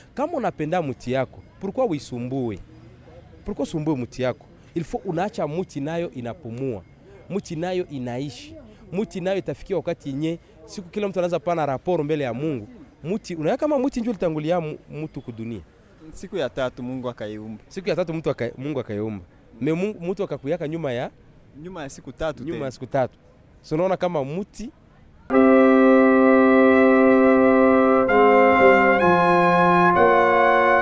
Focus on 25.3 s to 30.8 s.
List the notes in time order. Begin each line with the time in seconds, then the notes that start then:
25.30 C4 G4 C5 E5
28.07 G#3 C4 F5
28.58 G3
28.99 F3 F4 G#5
29.92 A#3 C#5 F#5